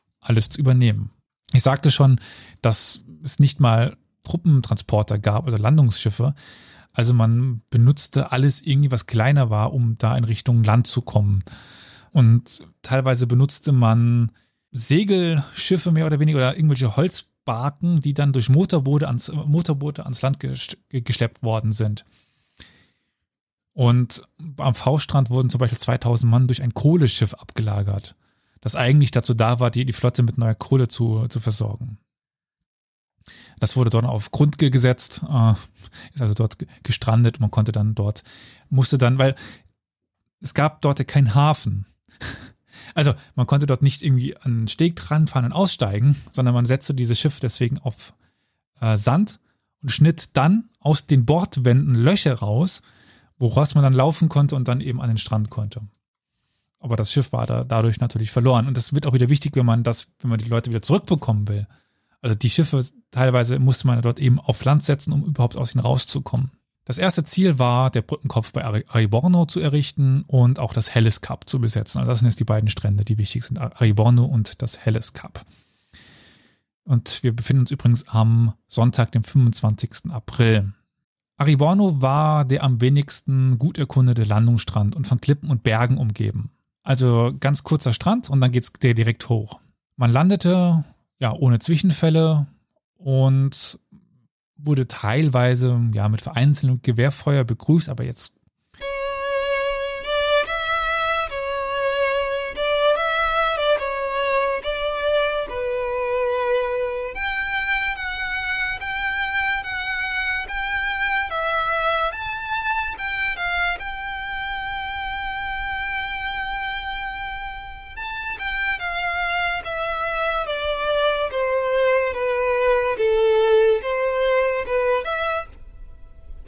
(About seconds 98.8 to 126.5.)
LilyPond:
\new Staff \with { instrumentName = "violin" } { \time 4/4 \tempo 4 = 72 cis''4. d''8 e''4 cis''4~ | cis''8 d''8 e''8. d''16 cis''4 d''4 | b'2 g''4 fis''4 | g''4 fis''4 g''4 e''4 |
a''4 g''8 f''8 g''2~ | g''2. a''8 g''8 | f''4 e''4 d''4 c''4 | b'4 a'4 c''4 b'8 e''8 | }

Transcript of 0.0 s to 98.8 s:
alles zu übernehmen. Ich sagte schon, dass es nicht mal Truppentransporter gab, also Landungsschiffe, also man benutzte alles irgendwie, was kleiner war, um da in Richtung Land zu kommen. Und teilweise benutzte man Segelschiffe mehr oder weniger oder irgendwelche Holzbarken, die dann durch Motorboote ans, Motorboote ans Land geschleppt worden sind. Und am V-Strand wurden zum Beispiel 2000 Mann durch ein Kohleschiff abgelagert, das eigentlich dazu da war, die, die Flotte mit neuer Kohle zu, zu versorgen. Das wurde dort auf Grund gesetzt, äh, ist also dort gestrandet. Man konnte dann dort, musste dann, weil es gab dort keinen Hafen. Also man konnte dort nicht irgendwie an den Steg dran fahren und aussteigen, sondern man setzte dieses Schiff deswegen auf äh, Sand und schnitt dann aus den Bordwänden Löcher raus, woraus man dann laufen konnte und dann eben an den Strand konnte. Aber das Schiff war da dadurch natürlich verloren. Und das wird auch wieder wichtig, wenn man das, wenn man die Leute wieder zurückbekommen will. Also die Schiffe teilweise musste man dort eben auf Land setzen, um überhaupt aus ihnen rauszukommen. Das erste Ziel war, der Brückenkopf bei Ariborno zu errichten und auch das Helles Cup zu besetzen. Also das sind jetzt die beiden Strände, die wichtig sind. Ariborno und das Helles Cup. Und wir befinden uns übrigens am Sonntag, dem 25. April. Ariborno war der am wenigsten gut erkundete Landungsstrand und von Klippen und Bergen umgeben. Also ganz kurzer Strand und dann geht's der direkt hoch. Man landete ja, ohne Zwischenfälle und wurde teilweise ja mit vereinzeltem Gewehrfeuer begrüßt, aber jetzt